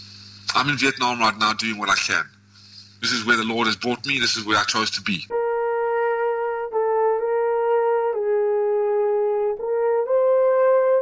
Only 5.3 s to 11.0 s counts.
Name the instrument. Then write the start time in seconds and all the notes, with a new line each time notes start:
horn
5.30 A#4
6.72 A4
7.19 A#4
8.13 G#4
9.59 A#4
10.06 C5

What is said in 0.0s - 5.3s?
I'm in Vietnam right now, doing what I can. This is where the Lord has brought me. This is where I chose to be.